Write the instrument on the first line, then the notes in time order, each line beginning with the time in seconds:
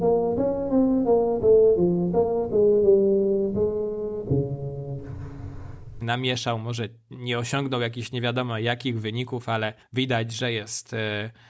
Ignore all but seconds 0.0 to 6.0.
tuba
0.00 A#3
0.37 C#4
0.70 C4
1.05 A#3
1.41 A3
1.76 F3
2.13 A#3
2.51 G#3
2.82 G3
3.54 G#3
4.29 C#3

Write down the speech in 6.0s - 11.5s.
namieszał, może nie osiągnął jakichś nie wiadomo jakich wyników, ale widać, że jest e,